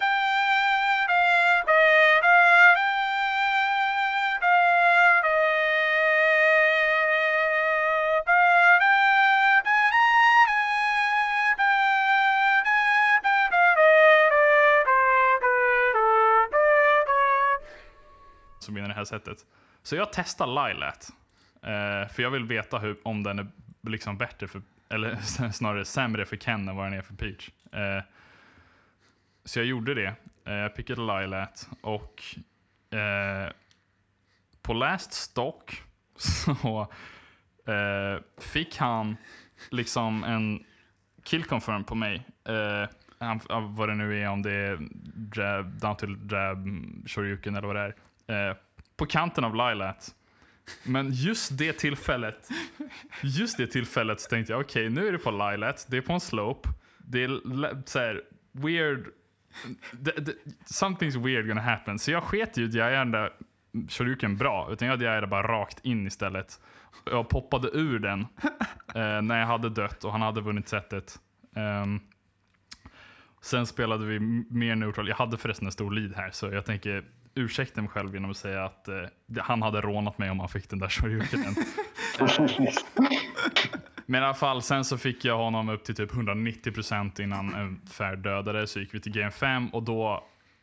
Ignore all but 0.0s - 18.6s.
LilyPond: \new Staff \with { instrumentName = "trumpet" } { \time 4/4 \tempo 4 = 109 g''2 f''4 dis''4 | f''4 g''2. | f''4. dis''2~ dis''8~ | dis''2. f''4 |
g''4. gis''8 ais''4 gis''4~ | gis''4 g''2 gis''4 | g''8 f''8 dis''4 d''4 c''4 | b'4 a'4 d''4 cis''4 | }